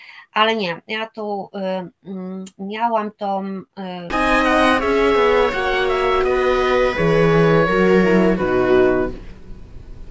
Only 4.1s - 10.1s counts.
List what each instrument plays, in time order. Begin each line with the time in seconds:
4.10 cello C4, horn D#4, viola D#5, oboe G#5
4.44 oboe F#5
4.79 cello C#4, horn G#4, viola C#5, oboe E5
5.15 cello B3
5.52 cello A#3, horn F#4, oboe F#5
5.88 oboe E5
6.22 cello B3, viola B4, oboe D#5
6.95 cello E3, horn G#4, oboe C#5
7.67 cello F#3, horn F#4, viola A#4
8.02 horn E4
8.35 cello B2, horn D#4, viola F#4, oboe B4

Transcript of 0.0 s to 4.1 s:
ale nie, ja tu miałam tą